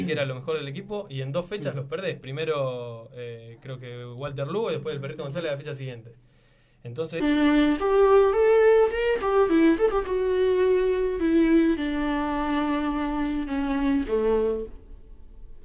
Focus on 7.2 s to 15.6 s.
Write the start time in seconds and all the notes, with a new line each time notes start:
7.20 D4
7.80 G4
8.33 A4
8.90 A#4
9.21 G4
9.49 E4
9.78 A4
9.91 G4
10.05 F#4
11.19 E4
11.77 D4
13.47 C#4
14.08 A3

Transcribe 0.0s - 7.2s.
que era lo mejor del equipo, y en dos fechas los perdés. Primero, eh, creo que Walter Lugo y después el Perrito González la fecha siguiente. Entonces